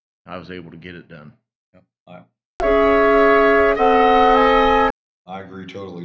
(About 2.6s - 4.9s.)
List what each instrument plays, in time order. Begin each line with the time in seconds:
2.60 bassoon C#4, clarinet G#4, oboe C#5, flute E5
3.75 bassoon C4, clarinet A4, oboe D#5, flute F#5
4.34 flute G#5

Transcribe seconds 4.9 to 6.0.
I agree totally.